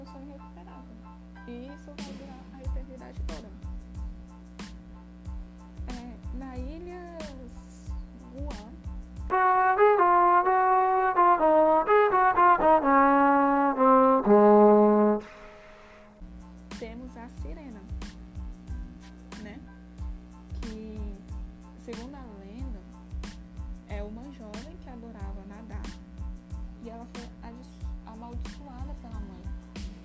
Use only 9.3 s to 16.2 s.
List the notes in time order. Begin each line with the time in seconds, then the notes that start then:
9.30 F#4
9.77 G#4
9.98 F4
10.45 F#4
11.16 F4
11.39 D#4
11.87 G#4
12.11 F#4
12.35 F4
12.60 D#4
12.81 C#4
13.76 C4
14.26 G#3